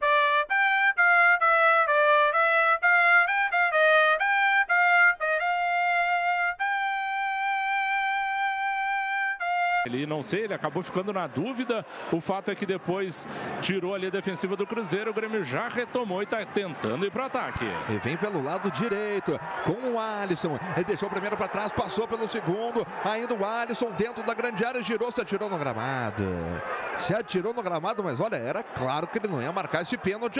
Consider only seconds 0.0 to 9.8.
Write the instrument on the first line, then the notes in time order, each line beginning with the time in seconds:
trumpet
0.01 D5
0.49 G5
0.96 F5
1.40 E5
1.87 D5
2.32 E5
2.81 F5
3.27 G5
3.51 F5
3.71 D#5
4.19 G5
4.68 F5
5.19 D#5
5.39 F5
6.58 G5
9.39 F5